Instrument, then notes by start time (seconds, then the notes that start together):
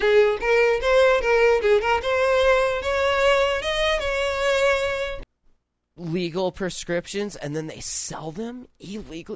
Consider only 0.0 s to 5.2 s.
violin
0.00 G#4
0.40 A#4
0.81 C5
1.21 A#4
1.61 G#4
1.81 A#4
2.02 C5
2.82 C#5
3.62 D#5
3.99 C#5